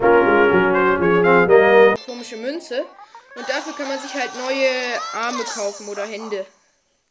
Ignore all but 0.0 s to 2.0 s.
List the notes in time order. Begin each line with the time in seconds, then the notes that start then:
0.00 A#3 C#4 F4 A#4
0.25 G#3
0.47 F#3 F#4
0.73 C5
0.99 F3 G#4 C#5
1.23 C4 F5
1.46 G3 A#3 A#4 D#5